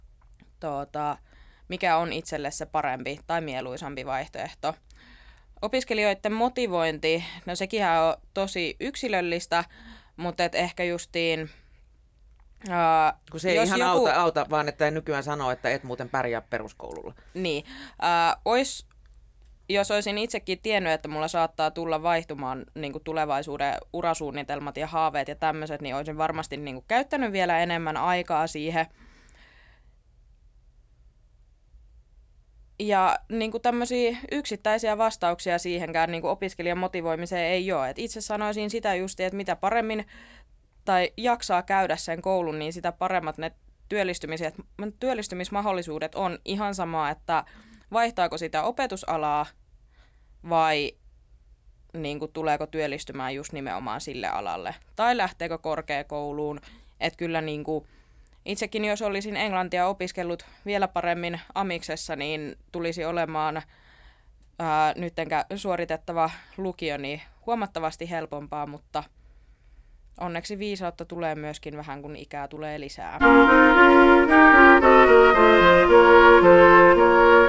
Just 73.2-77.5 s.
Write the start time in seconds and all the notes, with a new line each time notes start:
73.20 A#3 C#4 F4 A#4
73.46 C4 D#4
73.74 C#4 F4
74.26 D#4 G4
74.52 C#4 F4
74.80 C4 F#4 A4 D#5
75.06 A#3 A#4
75.33 A3 F4 C5
75.59 F3
75.88 A#3 A#4 C#5
76.40 F3 A4 C5
76.94 A#3 A#4 C#5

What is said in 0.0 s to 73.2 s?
tuota, mikä on itselle se parempi tai mieluisampi vaihtoehto. Opiskelijoiden motivointi, no sekin on tosi yksilöllistä, mutta et ehkä justiin Ää, Kun se ei ihan joku... auta, auta, vaan että nykyään sanoo, että et muuten pärjää peruskoululla. Niin. Ää, ois, jos olisin itsekin tiennyt, että mulla saattaa tulla vaihtumaan niin kuin tulevaisuuden urasuunnitelmat ja haaveet ja tämmöiset, niin olisin varmasti niin kuin käyttänyt vielä enemmän aikaa siihen. Ja niin kuin tämmöisiä yksittäisiä vastauksia siihenkään niin kuin opiskelijan motivoimiseen ei ole. Et itse sanoisin sitä justi, että mitä paremmin tai jaksaa käydä sen koulun, niin sitä paremmat ne työllistymismahdollisuudet on ihan sama, että vaihtaako sitä opetusalaa vai niin kuin, tuleeko työllistymään just nimenomaan sille alalle. Tai lähteekö korkeakouluun. Että kyllä niin kuin, itsekin jos olisin englantia opiskellut vielä paremmin amiksessa, niin tulisi olemaan ää, nyttenkä suoritettava lukio niin huomattavasti helpompaa, mutta– Onneksi viisautta tulee myöskin vähän, kun ikää tulee lisää.